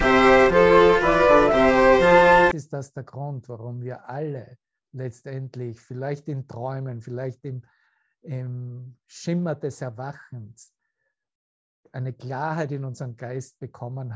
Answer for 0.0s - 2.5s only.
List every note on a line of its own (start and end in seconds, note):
0.00 0.48 C3
0.00 0.49 G4
0.00 0.52 C5
0.00 0.51 E5
0.48 0.99 F3
0.48 1.50 F4
0.48 1.00 A4
0.48 1.02 C5
1.00 1.26 E3
1.00 1.50 B4
1.00 1.47 D5
1.28 1.51 D3
1.47 1.99 C3
1.47 2.01 G4
1.47 1.72 E5
1.53 2.51 C5
1.75 2.00 C5
1.99 2.49 F3
1.99 2.51 F4
1.99 2.51 A5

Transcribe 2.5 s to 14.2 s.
ist das der Grund, warum wir alle letztendlich, vielleicht in Träumen, vielleicht im, im Schimmer des Erwachens, eine Klarheit in unserem Geist bekommen